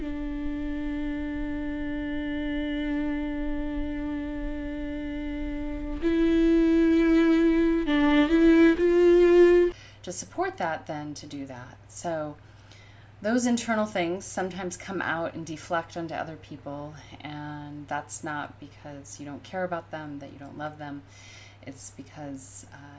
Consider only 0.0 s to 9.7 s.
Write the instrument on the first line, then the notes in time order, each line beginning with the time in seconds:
viola
0.00 D4
6.02 E4
7.86 D4
8.29 E4
8.77 F4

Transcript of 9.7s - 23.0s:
to support that, then to do that. So those internal things sometimes come out and deflect onto other people, and that's not because you don't care about them, that you don't love them. It's because uh,